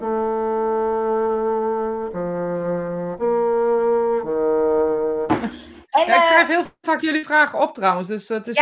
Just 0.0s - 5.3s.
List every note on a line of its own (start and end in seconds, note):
0.00 2.11 A3
2.12 3.18 F3
3.18 4.23 A#3
4.23 5.28 D#3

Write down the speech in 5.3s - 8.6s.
En, Ja, ik eh, schrijf heel vaak jullie vragen op trouwens, dus het is Ja,